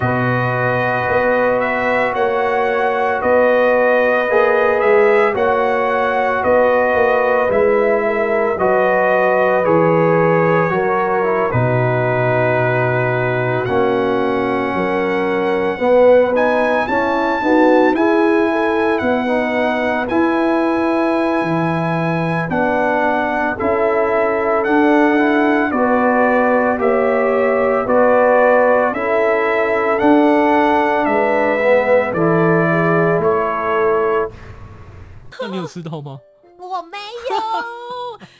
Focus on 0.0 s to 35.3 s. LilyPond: <<
  \new Staff \with { instrumentName = "trumpet" } { \time 4/4 \tempo 4 = 56 dis''4. e''8 fis''4 dis''4~ | dis''8 e''8 fis''4 dis''4 e''4 | dis''4 cis''4.~ cis''16 b'4~ b'16~ | b'8. fis''2~ fis''8 gis''8 a''16~ |
a''8. gis''4 fis''4 gis''4~ gis''16~ | gis''4 fis''4 e''4 fis''4 | d''4 e''4 d''4 e''4 | fis''4 e''4 d''4 cis''4 | }
  \new Staff \with { instrumentName = "horn" } { \time 4/4 b'2 cis''4 b'4~ | b'4 cis''4 b'4. ais'8 | b'2 ais'8. fis'4~ fis'16~ | fis'4.~ fis'16 ais'4 b'4 e'16~ |
e'16 fis'8 gis'8 a'8 b'2~ b'16~ | b'2 a'2 | b'4 cis''4 b'4 a'4~ | a'4 b'4 a'8 gis'8 a'4 | }
  \new Staff \with { instrumentName = "trombone" } { \time 4/4 fis'1 | gis'4 fis'2 e'4 | fis'4 gis'4 fis'8 e'16 dis'4~ dis'16~ | dis'8. cis'2 b8 dis'8 cis'16~ |
cis'16 b8 e'4~ e'16 dis'8. e'4~ e'16~ | e'4 d'4 e'4 d'8 e'8 | fis'4 g'4 fis'4 e'4 | d'4. b8 e'2 | }
  \new Staff \with { instrumentName = "tuba" } { \time 4/4 b,4 b4 ais4 b4 | ais8 gis8 ais4 b8 ais8 gis4 | fis4 e4 fis8. b,4~ b,16~ | b,8. ais4 fis4 b4 cis'16~ |
cis'16 dis'8 e'4 b4 e'4~ e'16 | e4 b4 cis'4 d'4 | b4 ais4 b4 cis'4 | d'4 gis4 e4 a4 | }
>>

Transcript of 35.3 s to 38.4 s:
那你有吃到吗？我没有。